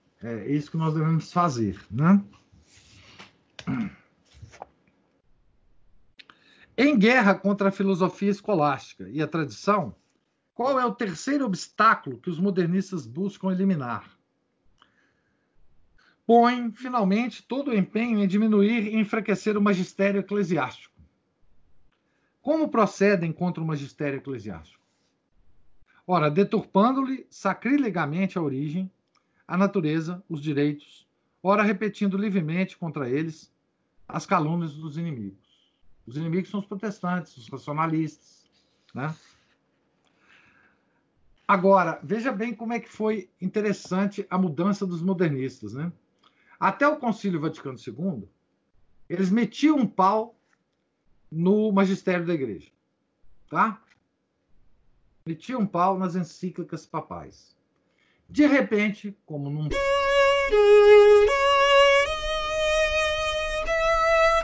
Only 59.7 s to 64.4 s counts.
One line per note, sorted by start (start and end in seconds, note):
59.72 60.50 C#5
60.50 61.27 G#4
61.27 62.05 C#5
62.05 63.63 D#5
63.66 64.43 E5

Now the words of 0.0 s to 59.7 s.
É isso que nós devemos fazer, né? Em guerra contra a filosofia escolástica e a tradição, qual é o terceiro obstáculo que os modernistas buscam eliminar? põe, finalmente, todo o empenho em diminuir e enfraquecer o magistério eclesiástico. Como procedem contra o magistério eclesiástico? Ora, deturpando-lhe sacrilegamente a origem, a natureza, os direitos, ora repetindo livremente contra eles as calúnias dos inimigos. Os inimigos são os protestantes, os racionalistas, né? Agora, veja bem como é que foi interessante a mudança dos modernistas, né? Até o Concílio Vaticano II, eles metiam um pau no magistério da igreja. Tá? Metiam um pau nas encíclicas papais. De repente, como num